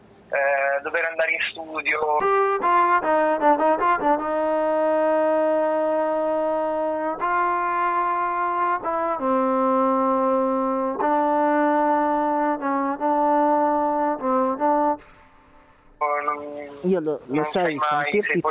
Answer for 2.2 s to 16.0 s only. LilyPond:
\new Staff \with { instrumentName = "trombone" } { \time 4/4 \tempo 4 = 150 g'4 f'4 dis'4 d'8 dis'8 | f'8 d'8 dis'2.~ | dis'1~ | dis'8 f'2.~ f'8~ |
f'8 e'4 c'2~ c'8~ | c'2 d'2~ | d'2 cis'4 d'4~ | d'2 c'4 d'4 | }